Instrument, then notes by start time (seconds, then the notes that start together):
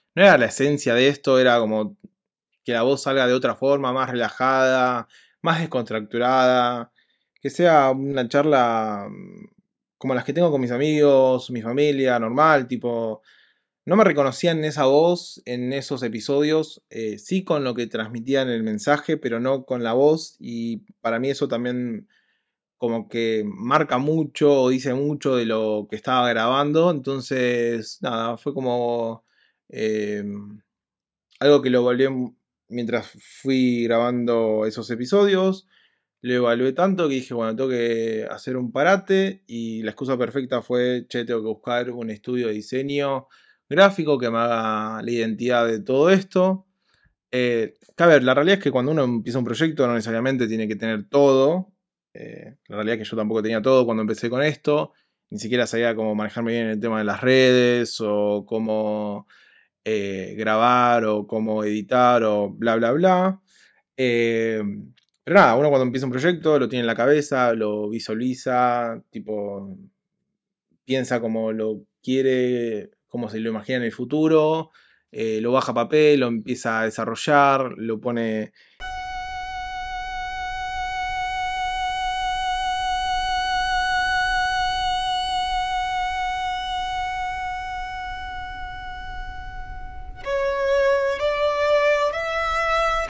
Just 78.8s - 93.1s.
violin
78.80 F#5
90.24 C#5
91.19 D5
92.12 E5